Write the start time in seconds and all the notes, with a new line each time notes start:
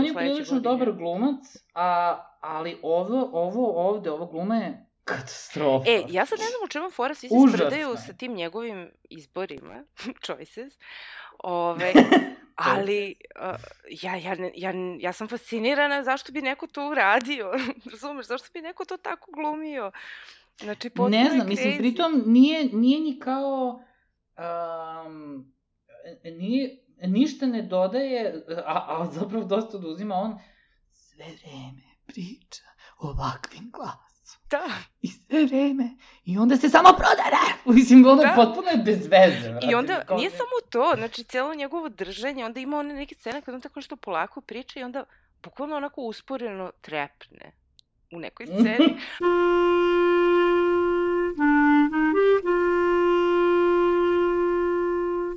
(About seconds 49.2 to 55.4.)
49.20 F4
51.35 D4
51.89 D#4
52.13 G4
52.43 F4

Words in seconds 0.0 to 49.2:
on je prilično godine. dobar glumac, a, ali ovo, ovo ovde, ovo gluma je katastrofa. E, ja sad ne znam u čemu fora, svi se spredaju sa tim njegovim izborima, choices, Ove, ali uh, ja, ja, ja, ja sam fascinirana zašto bi neko to uradio, razumeš, zašto bi neko to tako glumio. Znači, ne znam, mislim, pritom nije, nije ni kao... Um, nije, ništa ne dodaje, a, a zapravo dosta oduzima on sve vreme priča ovakvim glasom. Da, I sve vreme. I onda se samo prodare. Mislim, ono Da. potpuno je bez veze. I brate. onda, nije ne- samo to, znači, cijelo njegovo držanje, onda ima one neke scene kada on tako nešto polako priča i onda bukvalno onako usporeno trepne u nekoj sceni.